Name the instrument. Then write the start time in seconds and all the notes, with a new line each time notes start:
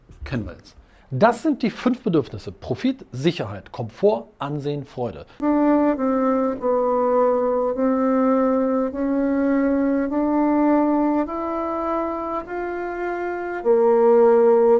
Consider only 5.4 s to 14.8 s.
bassoon
5.40 D4
5.96 C4
6.59 B3
7.74 C4
8.91 C#4
10.09 D4
11.26 E4
12.45 F4
13.63 A#3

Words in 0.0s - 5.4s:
kennen wir jetzt. Das sind die fünf Bedürfnisse. Profit, Sicherheit, Komfort, Ansehen, Freude.